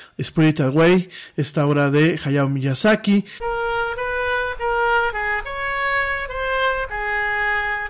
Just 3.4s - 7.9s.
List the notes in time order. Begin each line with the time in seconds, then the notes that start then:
3.40 A#4
3.96 B4
4.59 A#4
5.13 G#4
5.44 C#5
6.28 C5
6.89 G#4